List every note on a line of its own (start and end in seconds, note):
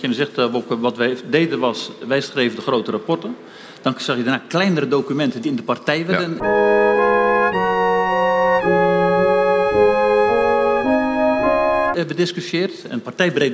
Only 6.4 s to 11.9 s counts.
6.40 7.51 G#3
6.40 6.96 D#4
6.40 7.51 B4
6.40 7.52 G#5
6.97 7.52 F4
7.51 8.62 F#3
7.51 8.62 F#4
7.51 8.07 A#4
7.51 8.60 A#5
8.08 8.64 C5
8.60 9.15 F3
8.60 10.84 G#4
8.60 9.73 C#5
8.60 11.93 G#5
9.15 9.71 F#3
9.73 10.27 G#3
9.73 10.26 C5
10.26 10.83 A#3
10.26 10.82 C#5
10.83 11.39 C4
10.83 11.39 D#4
10.83 11.94 D#5
11.42 11.94 C#4
11.42 11.94 F4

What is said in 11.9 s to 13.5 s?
ja. bediscussieerd. Een partijbrede